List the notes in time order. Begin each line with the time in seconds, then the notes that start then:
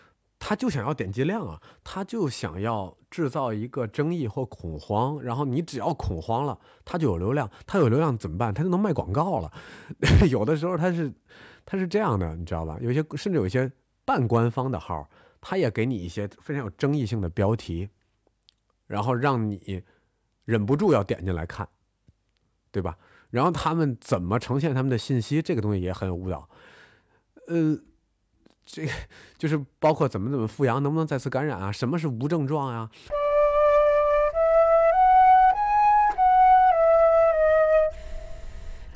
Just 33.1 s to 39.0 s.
33.10 D5
34.32 E5
34.91 F#5
35.52 G#5
36.15 F#5
36.71 E5
37.32 D#5